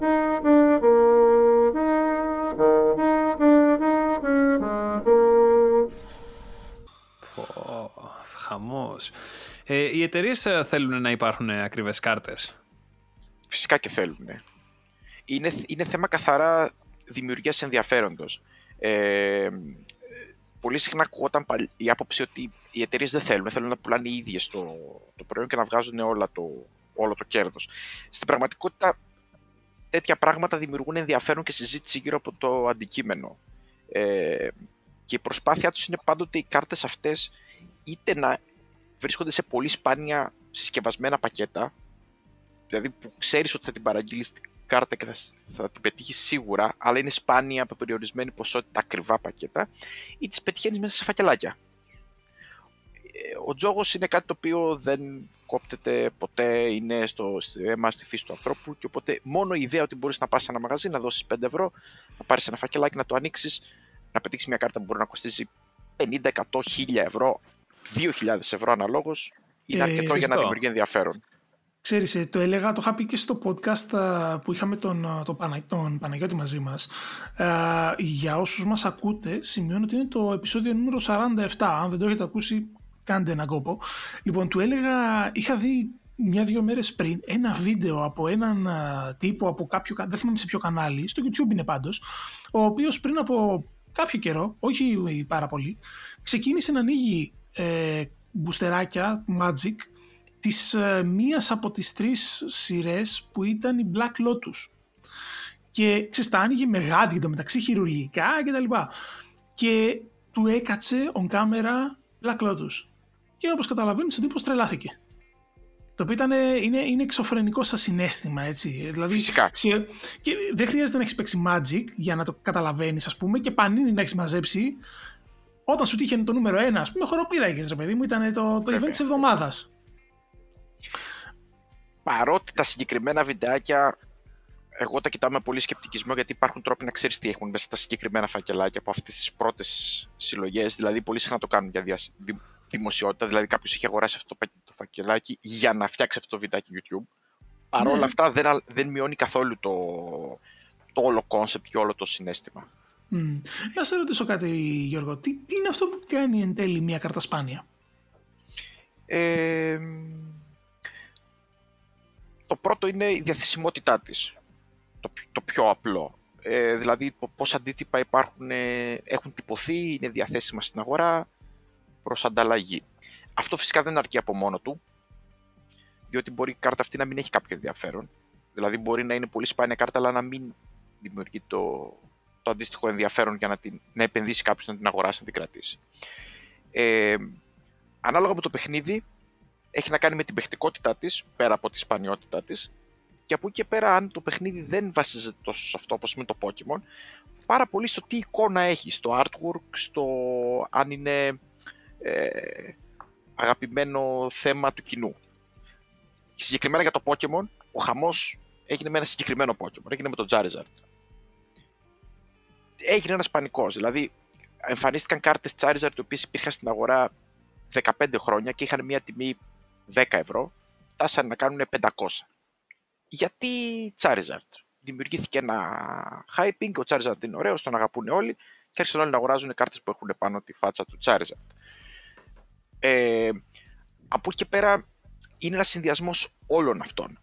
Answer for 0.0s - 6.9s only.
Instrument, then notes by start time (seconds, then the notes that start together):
bassoon
0.00 D#4
0.43 D4
0.81 A#3
1.72 D#4
2.57 D#3
2.96 D#4
3.38 D4
3.79 D#4
4.22 C#4
4.59 G#3
5.04 A#3